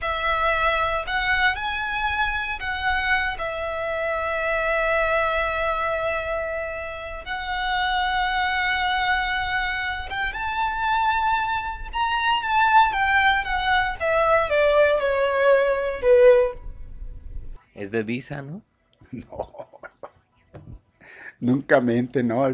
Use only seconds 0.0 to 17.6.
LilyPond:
\new Staff \with { instrumentName = "violin" } { \time 4/4 \tempo 4 = 116 e''2 fis''4 gis''4~ | gis''4 fis''4. e''4.~ | e''1~ | e''2 fis''2~ |
fis''2.~ fis''8 g''8 | a''2. ais''4 | a''4 g''4 fis''4 e''4 | d''4 cis''2 b'4 | }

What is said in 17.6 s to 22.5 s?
Es de Disa, ¿no? Nunca mente, ¿no?